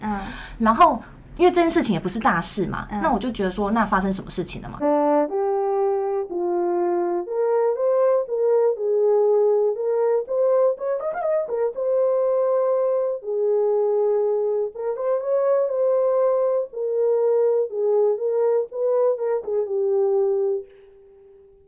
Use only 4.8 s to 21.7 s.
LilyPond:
\new Staff \with { instrumentName = "horn" } { \time 4/4 \tempo 4 = 121 d'4 g'2 f'4~ | f'4 ais'4 c''4 ais'4 | gis'2 ais'4 c''4 | cis''8 dis''16 f''16 dis''8 ais'8 c''2~ |
c''4 gis'2. | ais'8 c''8 cis''4 c''2 | ais'2 gis'4 ais'4 | b'4 ais'8 gis'8 g'2 | }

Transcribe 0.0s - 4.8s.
嗯，然后因为这件事情也不是大事嘛，那我就觉得说那发生什么事情了嘛？